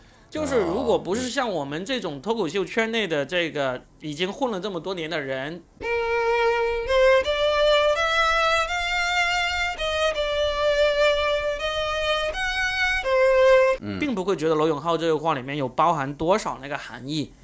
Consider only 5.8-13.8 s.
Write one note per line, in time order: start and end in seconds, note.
5.82 6.86 A#4
6.86 7.23 C5
7.24 7.95 D5
7.95 8.67 E5
8.67 9.76 F5
9.78 10.14 D#5
10.14 11.59 D5
11.59 12.31 D#5
12.33 13.03 F#5
13.03 13.76 C5